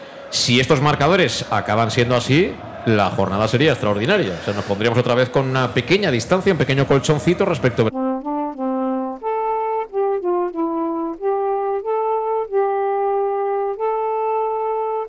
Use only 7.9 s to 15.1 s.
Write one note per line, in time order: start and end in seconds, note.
7.90 8.21 C4
8.21 8.53 D4
8.53 9.19 C4
9.21 9.86 A4
9.89 10.19 G4
10.19 10.50 F4
10.50 11.15 E4
11.17 11.81 G4
11.81 12.47 A4
12.47 13.76 G4
13.76 15.06 A4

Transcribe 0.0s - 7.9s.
Si estos marcadores acaban siendo así, la jornada sería extraordinaria. O sea, nos pondríamos otra vez con una pequeña distancia, un pequeño colchoncito respecto de